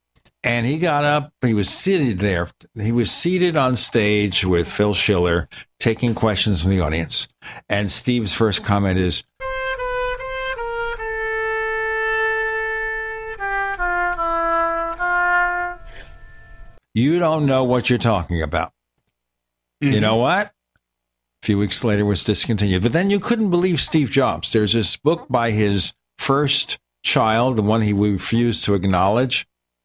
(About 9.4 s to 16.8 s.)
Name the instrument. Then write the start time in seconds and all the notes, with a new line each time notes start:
oboe
9.40 C5
9.77 B4
10.18 C5
10.56 A#4
10.97 A4
13.38 G4
13.77 F4
14.16 E4
14.98 F4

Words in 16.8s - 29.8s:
You don't know what you're talking about. You mm-hmm. know what? A few weeks later was discontinued. But then you couldn't believe Steve Jobs. There's this book by his first child, the one he refused to acknowledge,